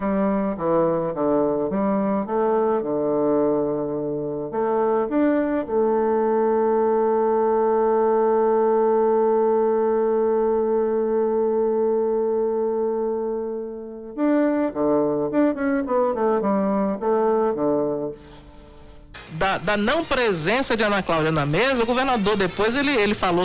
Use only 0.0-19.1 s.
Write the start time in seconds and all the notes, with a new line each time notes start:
0.00 G3
0.57 E3
1.14 D3
1.70 G3
2.26 A3
2.82 D3
4.51 A3
5.09 D4
5.66 A3
14.15 D4
14.73 D3
15.31 D4
15.54 C#4
15.86 B3
16.14 A3
16.41 G3
16.99 A3
17.54 D3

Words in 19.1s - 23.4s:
da, da, não presença de Ana Cláudia na mesa, o governador depois ele, ele falou